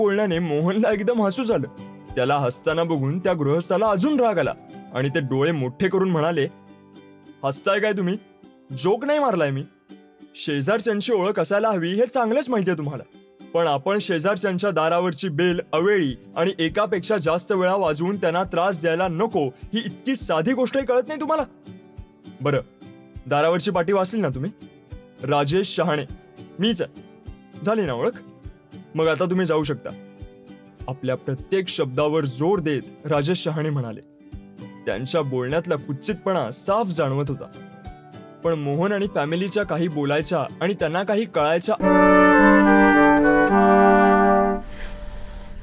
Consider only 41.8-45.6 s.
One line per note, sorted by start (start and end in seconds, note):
41.80 42.36 F#3
41.80 43.50 D4
41.80 42.64 A4
41.80 42.33 D5
42.33 42.92 G3
42.33 42.61 C5
42.64 43.20 G4
42.64 42.93 A#4
42.92 43.48 D3
42.92 43.21 A4
43.22 43.50 F#4
43.22 43.48 B4
43.48 44.60 G3
43.48 44.62 A#3
43.48 44.62 D4
43.48 44.60 G4